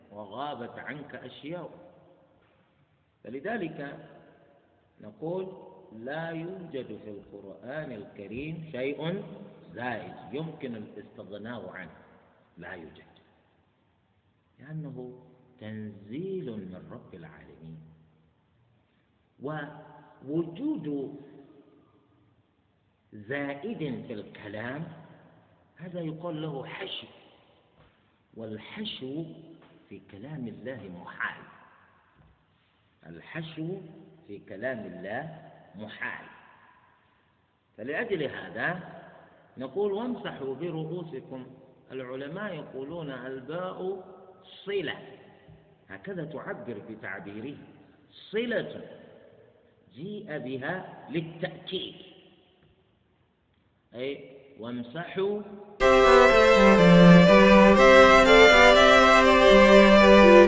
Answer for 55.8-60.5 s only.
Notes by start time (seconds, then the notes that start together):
55.80 C4 G4 C5 E5
56.05 B3
56.29 A3 A4
56.55 G3
56.77 F3 D5
57.25 G3 G4 B4
57.75 C4 C5 E5
58.25 A4 D5 F5
58.50 B3 G4
58.74 C4 E5
59.00 C5
59.24 D5
59.49 G3
59.99 B4
60.23 F4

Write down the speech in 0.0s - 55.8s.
وغابت عنك أشياء. فلذلك نقول لا يوجد في القرآن الكريم شيء زائد يمكن الاستغناء عنه. لا يوجد. لأنه تنزيل من رب العالمين. ووجود زائد في الكلام هذا يقال له حشو. والحشو في كلام الله محال. الحشو في كلام الله محال. فلأجل هذا نقول وامسحوا برؤوسكم. العلماء يقولون الباء صلة. هكذا تعبر بتعبيره. صلة جيء بها للتأكيد. أي وامسحوا